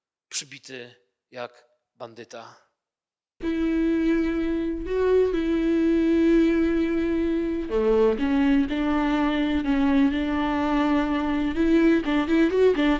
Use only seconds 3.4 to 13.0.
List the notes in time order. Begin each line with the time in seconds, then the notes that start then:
3.42 E4
4.86 F#4
5.33 E4
7.69 A3
8.18 C#4
8.69 D4
9.64 C#4
10.11 D4
11.55 E4
12.05 D4
12.27 E4
12.50 F#4
12.75 D4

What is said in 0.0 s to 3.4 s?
przybity jak bandyta.